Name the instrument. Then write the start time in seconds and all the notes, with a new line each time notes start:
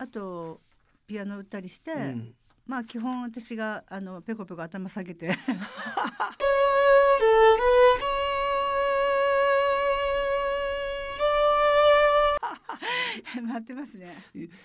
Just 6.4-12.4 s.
violin
6.40 C#5
7.20 A4
7.58 B4
8.00 C#5
11.18 D5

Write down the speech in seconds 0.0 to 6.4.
あとピアノ売ったりして、うん。まあ基本私があのペコペコ頭下げて